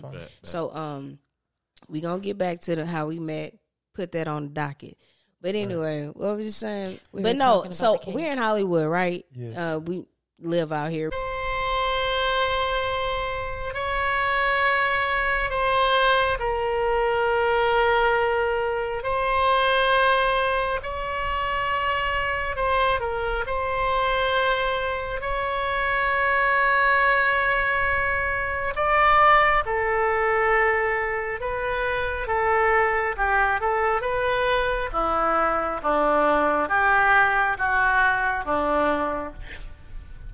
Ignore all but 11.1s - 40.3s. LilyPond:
\new Staff \with { instrumentName = "oboe" } { \time 4/4 \tempo 4 = 68 c''2. cis''4~ | cis''4 c''4 ais'2~ | ais'4 c''2 cis''4~ | cis''4 c''8 ais'8 c''2 |
cis''1 | d''4 a'2 b'4 | a'4 g'8 a'8 b'4 e'4 | d'4 g'4 fis'4 d'4 | }